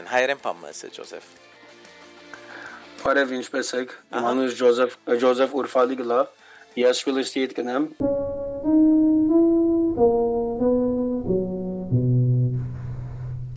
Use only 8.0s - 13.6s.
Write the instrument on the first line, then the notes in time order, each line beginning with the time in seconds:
tuba
8.00 C#4
8.63 D#4
9.29 E4
9.96 A#3
10.59 B3
11.26 F#3
11.90 B2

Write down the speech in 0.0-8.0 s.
Hayren pamması, Joseph. Բարև ինչպես եք։ Մանուս Ջոզեֆ Ջոզեֆ Ուրֆալիգլա։ Ես real estate կնեմ